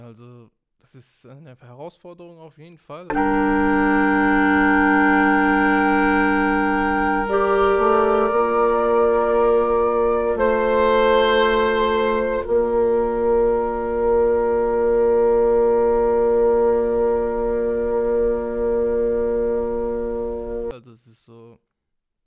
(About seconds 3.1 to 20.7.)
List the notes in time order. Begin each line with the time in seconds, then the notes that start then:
3.10 G3 D4 A#4 G5
7.29 G4 D5
7.78 A3
8.31 A#3 F4
10.35 A3 C5
12.43 A#3 A#4 D5